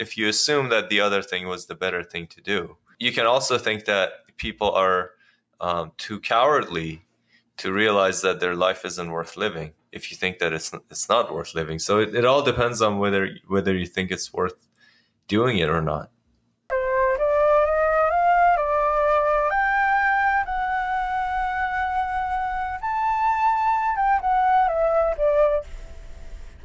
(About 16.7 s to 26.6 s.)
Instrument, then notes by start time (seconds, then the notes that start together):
flute
16.70 C5
17.18 D5
17.65 D#5
18.10 F5
18.56 D5
19.50 G5
20.45 F#5
22.80 A5
23.96 G5
24.21 F#5
24.68 E5
25.17 D5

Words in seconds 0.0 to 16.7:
If you assume that the other thing was the better thing to do, you can also think that people are um, too cowardly to realize that their life isn't worth living. If you think that it's it's not worth living, so it, it all depends on whether whether you think it's worth doing it or not,